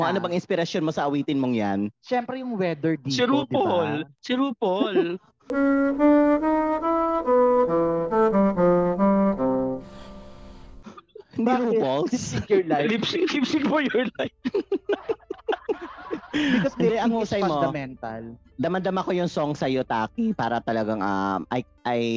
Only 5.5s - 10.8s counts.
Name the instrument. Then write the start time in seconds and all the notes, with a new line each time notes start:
bassoon
5.50 C#4
5.97 D4
6.40 D#4
6.81 E4
7.23 B3
7.66 E3
8.09 A3
8.31 G3
8.55 F3
8.97 G3
9.36 C3